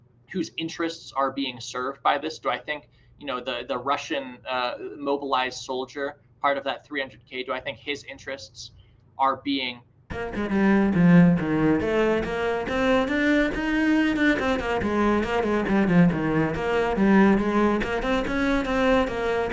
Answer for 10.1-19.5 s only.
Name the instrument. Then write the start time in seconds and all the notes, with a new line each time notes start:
cello
10.11 A#3
10.35 G#3
10.50 G3
10.94 F3
11.39 D#3
11.80 A3
12.24 A#3
12.68 C4
13.08 D4
13.54 D#4
14.16 D4
14.39 C4
14.59 A#3
14.82 G#3
15.23 A#3
15.43 G#3
15.68 G3
15.88 F3
16.12 D#3
16.54 A#3
16.96 G3
17.37 G#3
17.83 A#3
18.02 C4
18.27 C#4
18.65 C4
19.07 A#3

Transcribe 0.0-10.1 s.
whose interests are being served by this? Do i think you know the the Russian uh, mobilized soldier part of that 300k? Do I think his interests are being